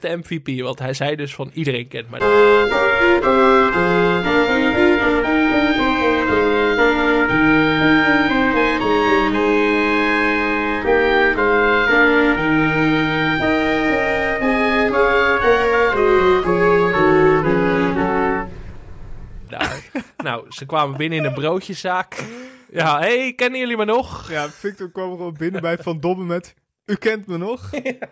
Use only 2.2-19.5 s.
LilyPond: <<
  \new Staff \with { instrumentName = "oboe" } { \time 4/4 \tempo 4 = 118 f''2 e''4 f''4~ | f''2 g''2 | f''2 g''2~ | g''8 gis''8 ais''4 gis''2~ |
gis''4 g''4 f''2 | g''1 | gis''4 f''4 fis''8 f''8 dis''4 | cis''2 b'4 a'4 | }
  \new Staff \with { instrumentName = "trumpet" } { \time 4/4 c''4 ais'4 c''2 | ais'2. c''4~ | c''4 ais'2. | c''4 cis''4 c''2~ |
c''4 g'4 c''4 ais'4~ | ais'2 dis''2~ | dis''4 cis''2 c''4 | cis''4 a'4 gis'4 fis'4 | }
  \new Staff \with { instrumentName = "viola" } { \time 4/4 gis'4 g'8 f'8 g'4 gis'4 | d'8 dis'8 f'8 d'8 dis'2~ | dis'4 d'4 dis'2~ | dis'1~ |
dis'2. d'4 | dis'2 ais'2 | gis'2 ais'4 fis'4 | gis'4 fis'4 cis'2 | }
  \new Staff \with { instrumentName = "tuba" } { \time 4/4 gis4 cis'4 c'4 f4 | ais8 c'8 d'8 ais8 dis'8 d'8 c'8 ais8 | gis4 ais4 dis4 dis'8 d'8 | c'8 ais8 gis8 g8 gis2~ |
gis4 ais4 gis4 ais4 | dis2 dis'4 cis'4 | c'4 cis'4 ais4 gis8 fis8 | f4 dis4 f4 fis4 | }
>>